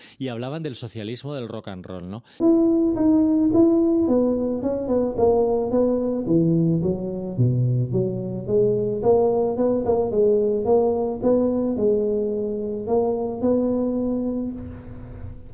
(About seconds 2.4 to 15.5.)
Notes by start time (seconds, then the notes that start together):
2.40 E4
2.95 D#4
3.53 E4
4.07 B3
4.62 C#4
4.87 B3
5.17 A#3
5.71 B3
6.26 E3
6.82 F#3
7.37 B2
7.92 F#3
8.47 G#3
9.02 A#3
9.57 B3
9.85 A#3
10.10 G#3
10.65 A#3
11.22 B3
11.76 G#3
12.87 A#3
13.41 B3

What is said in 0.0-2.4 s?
y hablaban del socialismo del rock and roll, ¿no?